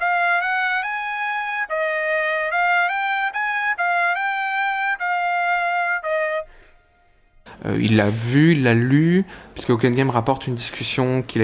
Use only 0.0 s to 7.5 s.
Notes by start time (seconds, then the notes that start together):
0.00 F5
0.41 F#5
0.83 G#5
1.69 D#5
2.51 F5
2.89 G5
3.33 G#5
3.77 F5
4.15 G5
4.99 F5
6.03 D#5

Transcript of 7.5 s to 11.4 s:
Euh, il l'a vu, il l'a lu, puisque Open Game rapporte une discussion qu'il a